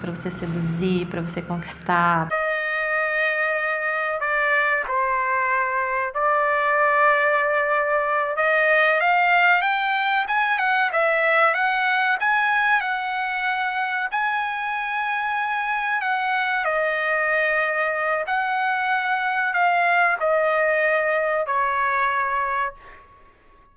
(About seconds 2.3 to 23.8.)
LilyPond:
\new Staff \with { instrumentName = "trumpet" } { \time 4/4 \tempo 4 = 94 dis''2. d''4 | c''2 d''2~ | d''4. dis''4 f''4 g''8~ | g''8 gis''8 fis''8 e''4 fis''4 gis''8~ |
gis''8 fis''2 gis''4.~ | gis''4. fis''4 dis''4.~ | dis''4 fis''2 f''4 | dis''2 cis''2 | }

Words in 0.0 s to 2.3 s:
para você seduzir, para você conquistar,